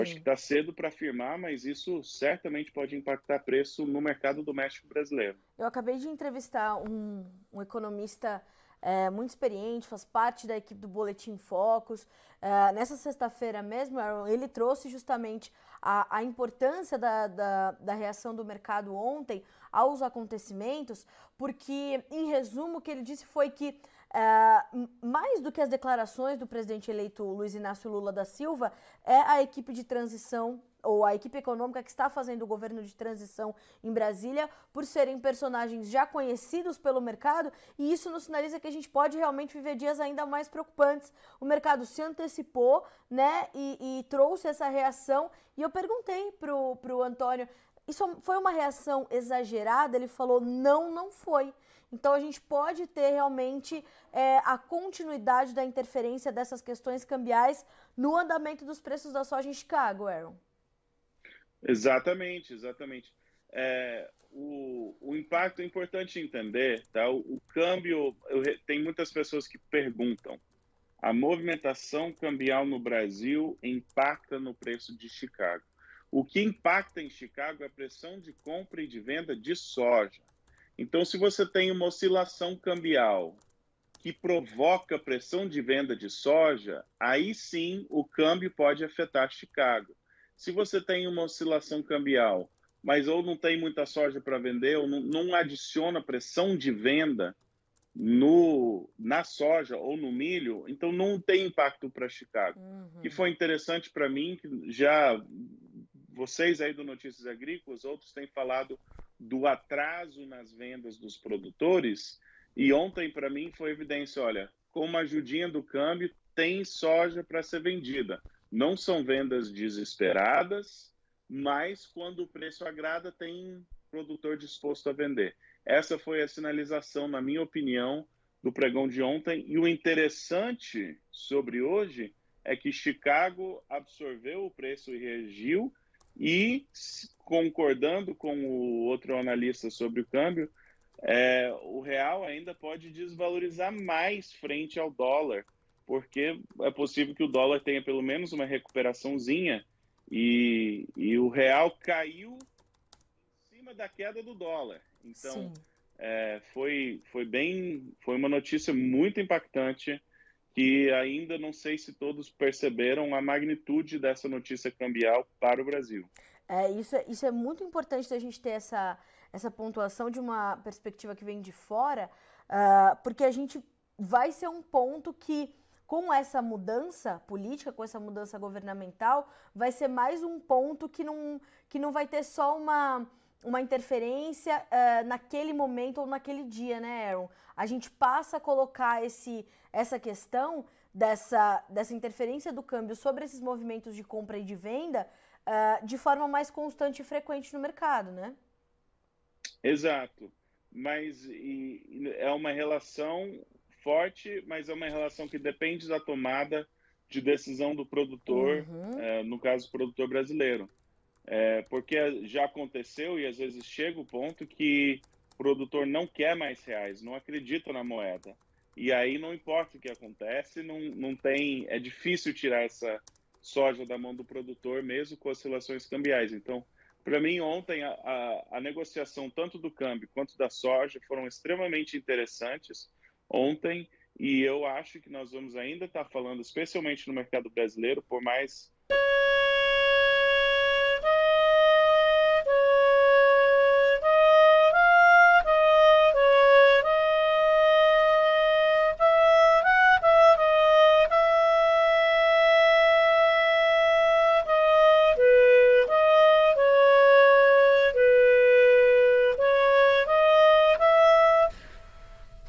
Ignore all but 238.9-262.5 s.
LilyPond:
\new Staff \with { instrumentName = "clarinet" } { \time 4/4 \tempo 4 = 85 cis''2. dis''4~ | dis''4 cis''2~ cis''16 dis''8.~ | dis''16 f''4 dis''4 cis''4 dis''8.~ | dis''2~ dis''16 e''4 fis''8 e''16~ |
e''16 dis''4 e''2~ e''8.~ | e''2 dis''4 b'4 | dis''4 cis''2 b'4~ | b'4 cis''4 dis''4 e''4 | }